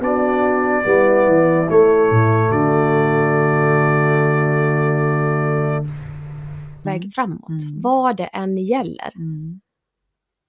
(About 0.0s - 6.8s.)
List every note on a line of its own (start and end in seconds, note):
0.00 0.83 B3
0.00 0.83 D4
0.00 0.82 F#4
0.00 1.69 D5
0.82 1.26 G3
0.82 1.66 B3
0.82 2.48 E4
1.26 1.68 E3
1.68 5.85 A3
1.68 2.10 A3
1.68 2.51 C#5
2.10 2.51 A2
2.48 5.84 D3
2.48 5.81 F#4
2.48 5.85 D5